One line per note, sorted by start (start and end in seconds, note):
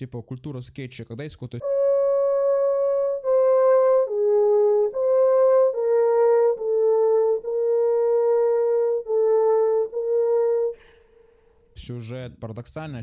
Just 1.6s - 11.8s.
1.60 3.23 C#5
3.23 4.06 C5
4.07 4.90 G#4
4.93 5.73 C5
5.73 6.57 A#4
6.57 7.40 A4
7.43 9.05 A#4
9.05 9.89 A4
9.92 10.76 A#4